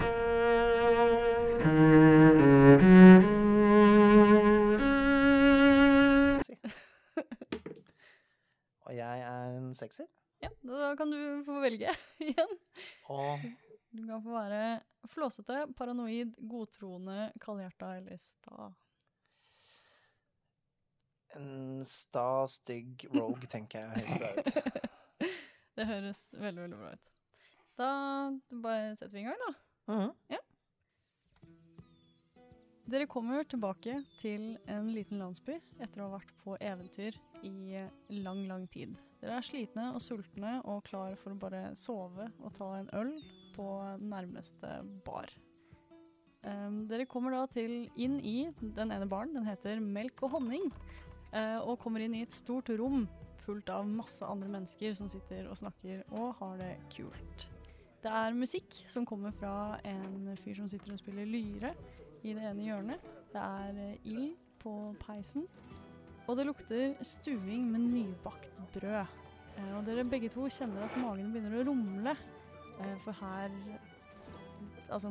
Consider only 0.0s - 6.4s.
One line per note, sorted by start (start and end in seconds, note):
0.00 1.59 A#3
1.64 2.39 D#3
2.39 2.79 C#3
2.80 3.20 F#3
3.20 4.78 G#3
4.78 6.38 C#4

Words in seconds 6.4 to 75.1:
si. Og jeg er en sekser. Ja, da kan du få velge igjen. Og Du kan få være flåsete, paranoid, godtroende, kaldhjerta eller sta. en sta, stygg rogue, tenker jeg høres bra ut. Det høres veldig, veldig bra ut. Da bare setter vi i gang, da. Mhm. Dere kommer tilbake til en liten landsby etter å ha vært på eventyr i lang, lang tid. Dere er slitne og sultne og klar for å bare sove og ta en øl på nærmeste bar. Um, dere kommer da til inn i den ene baren, den heter Melk og honning, eh, og kommer inn i et stort rom fullt av masse andre mennesker som sitter og snakker og har det kult. Det er musikk som kommer fra en fyr som sitter og spiller lyre i det ene hjørnet. Det er eh, ild på peisen. Og det lukter stuing med nybakt brød. Eh, Og dere begge to kjenner at magen begynner å rumle. eh, For her Altså,